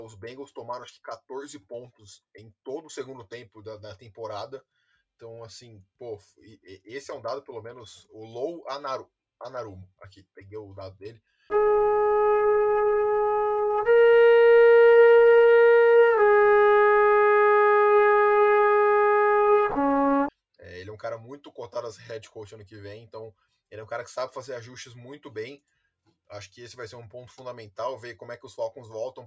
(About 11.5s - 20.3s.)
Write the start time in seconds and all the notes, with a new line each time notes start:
11.50 G#4
13.85 A#4
16.17 G#4
19.75 C#4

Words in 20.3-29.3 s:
É, ele é um cara muito cotado as head coach ano que vem, então ele é um cara que sabe fazer ajustes muito bem. Acho que esse vai ser um ponto fundamental, ver como é que os Falcons voltam